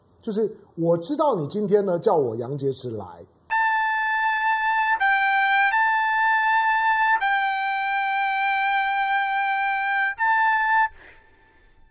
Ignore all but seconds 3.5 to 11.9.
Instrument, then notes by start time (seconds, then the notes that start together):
trumpet
3.50 A5
4.99 G5
5.71 A5
7.20 G5
10.17 A5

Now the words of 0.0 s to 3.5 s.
就是我知道你今天呢叫我杨洁篪来